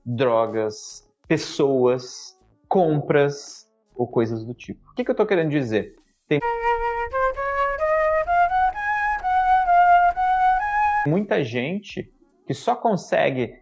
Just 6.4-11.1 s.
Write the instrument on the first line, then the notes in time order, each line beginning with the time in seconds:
flute
6.40 A#4
7.11 C5
7.35 C#5
7.78 D#5
8.26 F5
8.48 F#5
8.73 G#5
9.21 F#5
9.65 F5
10.14 F#5
10.59 G#5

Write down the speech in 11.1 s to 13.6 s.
muita gente que só consegue